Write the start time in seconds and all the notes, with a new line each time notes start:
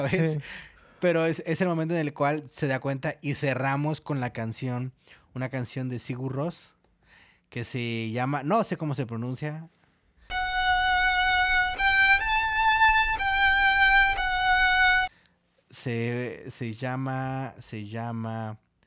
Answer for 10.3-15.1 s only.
10.30 F#5
11.78 G5
12.19 A5
13.18 G5
14.17 F#5